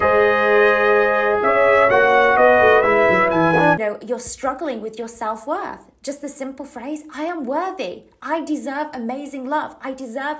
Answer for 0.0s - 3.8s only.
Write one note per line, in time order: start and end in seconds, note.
0.00 1.39 G#3
0.00 1.89 G#4
0.00 1.42 C5
0.00 1.39 D#5
1.42 1.89 C#4
1.42 2.37 C#5
1.42 1.89 E5
1.89 2.36 A#3
1.89 2.83 F#4
1.89 2.36 F#5
2.36 2.60 B3
2.36 3.78 B4
2.36 2.81 D#5
2.60 2.82 A3
2.81 3.06 G#3
2.81 3.54 E4
2.81 3.28 E5
3.09 3.31 F#3
3.30 3.78 E3
3.30 3.77 G#5
3.58 3.78 D4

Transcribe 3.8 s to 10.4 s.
know, you're struggling with your self worth. Just the simple phrase, I am worthy. I deserve amazing love. I deserve